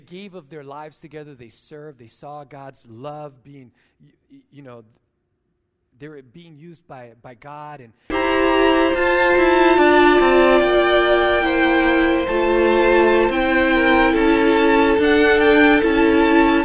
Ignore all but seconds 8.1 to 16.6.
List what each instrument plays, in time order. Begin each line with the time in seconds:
8.10 cello E4, viola G4, violin C5 A#5
8.92 viola F4, cello F4, violin A5
9.37 cello E4
9.77 cello D4, violin D5
10.20 cello C4
10.60 cello A#3, violin G5
11.42 viola E4, violin C5
12.27 cello A3, viola F4, violin A5
13.29 cello C4, viola E4, violin G5
13.75 violin A#4
14.13 cello C#4, violin A4 A5
14.98 cello D4, viola D4, violin F#5
15.39 violin G5
15.81 cello C#4, viola E4, violin A5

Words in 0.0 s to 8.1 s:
gave of their lives together. They served. They saw God's love being, you, you know, they were being used by, by God and,